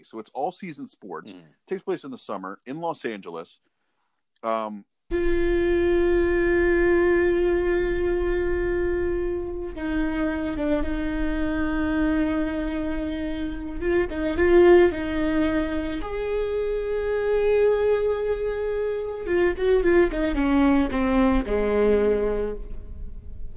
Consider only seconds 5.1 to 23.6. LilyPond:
\new Staff \with { instrumentName = "viola" } { \time 4/4 \tempo 4 = 110 f'1~ | f'1~ | f'8 dis'4. d'8 dis'4.~ | dis'1 |
f'8 dis'8 f'4 dis'2 | gis'1~ | gis'2 f'8 fis'8 f'8 dis'8 | cis'4 c'4 gis2 | }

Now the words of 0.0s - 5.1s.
So it's all season sports. Mm. takes place in the summer in Los Angeles. Um,